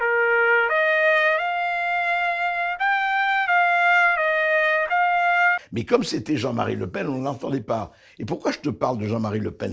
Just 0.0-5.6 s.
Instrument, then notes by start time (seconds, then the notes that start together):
trumpet
0.00 A#4
0.69 D#5
1.37 F5
2.79 G5
3.47 F5
4.16 D#5
4.89 F5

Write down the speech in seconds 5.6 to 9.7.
Mais comme c'était Jean-Marie Le Pen, on l'entendait pas. Et pourquoi je te parle de Jean-Marie Le Pen?